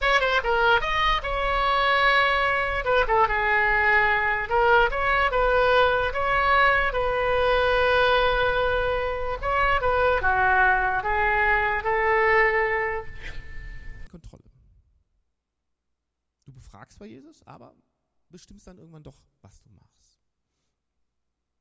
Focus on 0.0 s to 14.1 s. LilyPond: \new Staff \with { instrumentName = "oboe" } { \time 4/4 \tempo 4 = 147 cis''8 c''8 ais'4 dis''4 cis''4~ | cis''2. b'8 a'8 | gis'2. ais'4 | cis''4 b'2 cis''4~ |
cis''4 b'2.~ | b'2. cis''4 | b'4 fis'2 gis'4~ | gis'4 a'2. | }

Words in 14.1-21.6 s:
Kontrolle. Du befragst zwar Jesus, aber bestimmst dann irgendwann doch, was du machst.